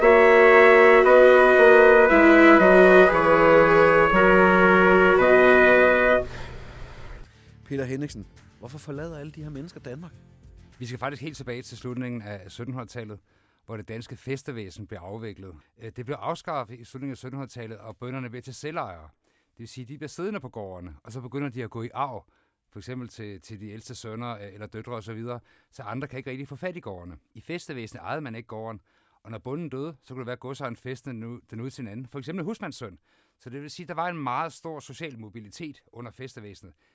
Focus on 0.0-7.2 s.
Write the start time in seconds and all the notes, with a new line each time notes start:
0.00 A#3 F#4 C#5 E5
1.04 B3 B4 D#5
1.57 A#3
2.09 G#3 E4 E5
2.58 F#3 F#4 D#5
3.07 E3 G#4
3.13 C#5
4.11 F#3 F#4 A#4
5.16 B2 B4 D#5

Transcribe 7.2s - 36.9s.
Peter Henningsen, hvorfor forlader alle de her mennesker Danmark? Vi skal faktisk helt tilbage til slutningen af 1700-tallet, hvor det danske festevæsen blev afviklet. Øh, det blev afskaffet i slutningen af 1700-tallet, og bønderne blev til selvejere. Det vil sige, at de bliver siddende på gårdene, og så begynder de at gå i arv, for eksempel til, til de ældste sønner øh, eller døtre osv., så, videre, så andre kan ikke rigtig få fat i gårdene. I festevæsenet ejede man ikke gården, og når bunden døde, så kunne det være, at godsejeren festede den den ud til en anden. For eksempel husmandssøn. Så det vil sige, at der var en meget stor social mobilitet under festevæsenet.